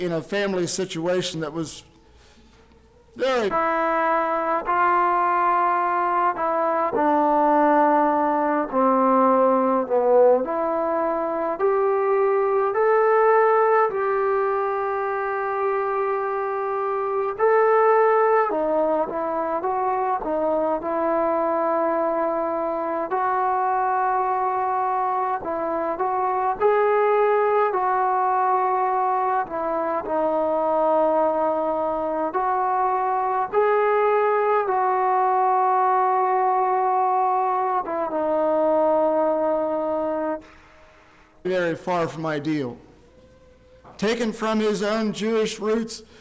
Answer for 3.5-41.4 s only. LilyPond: \new Staff \with { instrumentName = "trombone" } { \time 4/4 \tempo 4 = 52 e'4 f'4. e'8 d'4~ | d'8 c'4 b8 e'4 g'4 | a'4 g'2. | a'4 dis'8 e'8 fis'8 dis'8 e'4~ |
e'4 fis'2 e'8 fis'8 | gis'4 fis'4. e'8 dis'4~ | dis'4 fis'4 gis'4 fis'4~ | fis'4.~ fis'16 e'16 dis'2 | }